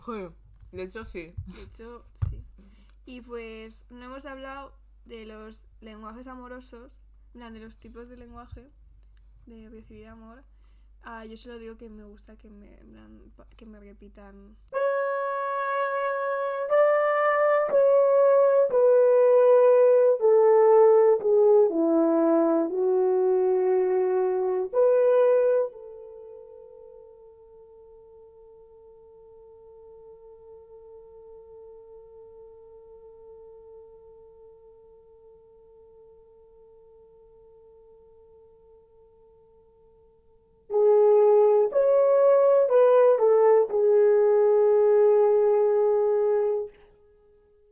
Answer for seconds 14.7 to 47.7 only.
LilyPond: \new Staff \with { instrumentName = "horn" } { \time 4/4 \tempo 4 = 60 cis''2 d''4 cis''4 | b'4. a'4 gis'8 e'4 | fis'2 b'4 a'4~ | a'1~ |
a'1~ | a'1~ | a'2 gis'4 cis''4 | b'8 a'8 gis'2. | }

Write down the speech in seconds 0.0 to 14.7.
De hecho sí. De hecho, sí. Y pues no hemos hablado de los lenguajes amorosos, de los tipos de lenguaje de recibir amor. Ah, yo solo digo que me gusta que me, plan, que me repitan